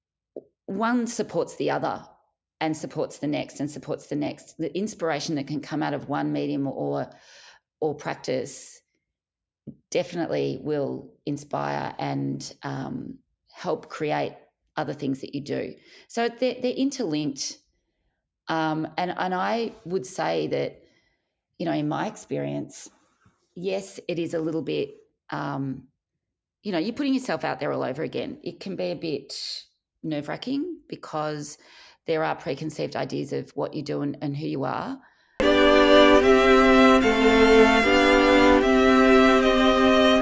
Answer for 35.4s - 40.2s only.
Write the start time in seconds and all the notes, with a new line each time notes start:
35.40 B3 D4 G4 D5
36.21 C4 E5
37.00 A3 A4 F5
37.83 B3 D4 G4
38.61 C4 E5
39.42 D#5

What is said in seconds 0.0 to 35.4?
one supports the other and supports the next and supports the next. The inspiration that can come out of one medium or or practice definitely will inspire and um, help create other things that you do. So they're, they're interlinked. Um, and, and I would say that, you know, in my experience, yes, it is a little bit, um, you know, you're putting yourself out there all over again. It can be a bit nerve wracking because there are preconceived ideas of what you do and, and who you are.